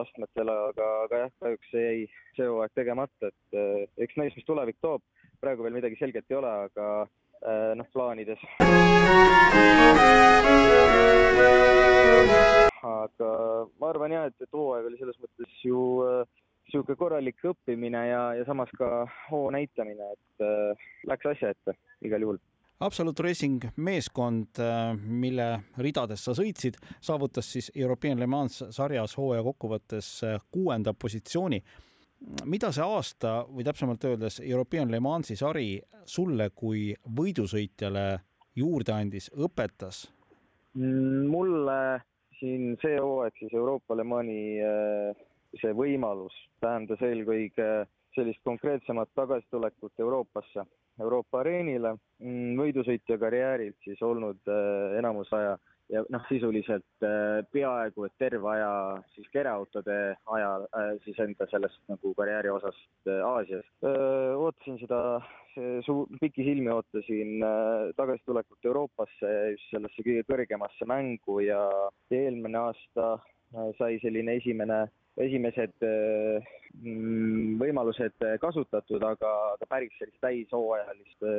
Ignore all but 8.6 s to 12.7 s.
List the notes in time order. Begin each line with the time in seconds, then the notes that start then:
8.60 F3 G#4 C#5 G#5
9.05 F#3 F#4 A#5
9.29 F4
9.51 G#3 D#4 C5 G#5
9.75 A#3 C#5
9.95 C4 G#4 D#5 F#5
10.42 C#4 C#5 E5
10.67 B3
10.89 A#3 F#4
11.34 B3 B4 D#5
12.02 A#3
12.25 G#3 G#4 E5